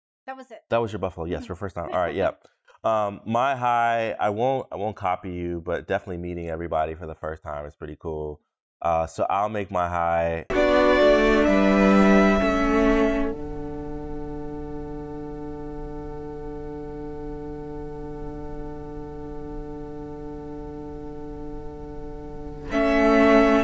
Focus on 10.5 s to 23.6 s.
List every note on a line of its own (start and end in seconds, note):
10.50 11.00 B3
10.50 12.39 D4
10.50 11.44 F#4
10.50 11.44 D5
11.00 11.46 A3
11.44 12.40 G3
11.44 12.38 B4
11.44 13.29 E5
12.38 13.31 A3
12.38 13.32 C#4
12.38 23.63 A4
13.29 22.68 D3
13.29 22.69 D4
13.29 22.67 F#5
22.70 23.63 A3
22.70 23.63 C#4
22.70 23.63 E5